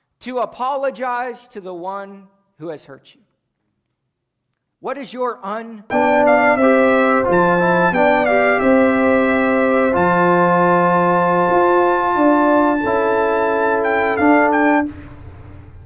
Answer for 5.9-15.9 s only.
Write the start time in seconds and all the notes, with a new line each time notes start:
5.90 B3 D4 D5 G5
6.26 F5
6.56 C4 G4 C5 E5
7.24 F3 F4
7.31 A5
7.59 E4
7.91 B3 D4 D5 G5
8.25 G4 F5
8.59 C4 C5 E5
9.92 F3 F4 A5
11.49 F4
12.15 D4 D5
12.80 C#4 E4 A4
13.83 G5
14.16 D4 F5
14.51 G5